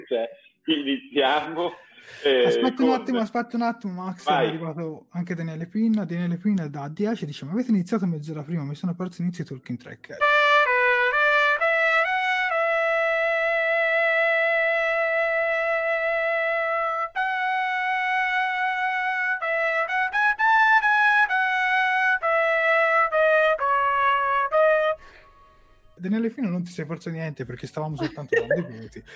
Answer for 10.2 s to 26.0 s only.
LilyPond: \new Staff \with { instrumentName = "trumpet" } { \time 4/4 \tempo 4 = 130 d''4 b'4 d''4 e''4 | fis''4 e''2.~ | e''1~ | e''2. fis''4~ |
fis''1 | e''4 fis''8 gis''8 a''4 gis''4 | fis''2 e''2 | dis''4 cis''2 dis''4 | }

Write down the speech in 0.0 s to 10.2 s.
c'è. Iniziamo. Eh, aspetta con... un attimo, aspetta un attimo, Max. Vai. È arrivato anche Daniele Pinna. Daniele Pinna da 10 dice: Ma avete iniziato mezz'ora prima? Mi sono perso l'inizio di Talking Track.